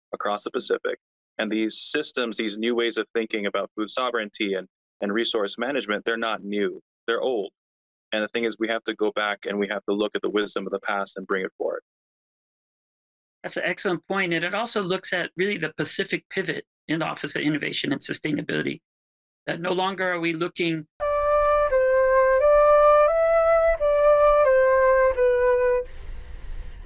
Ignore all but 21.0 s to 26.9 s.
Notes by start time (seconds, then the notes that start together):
21.00 D5
21.71 C5
22.39 D5
23.07 E5
23.79 D5
24.44 C5
25.15 B4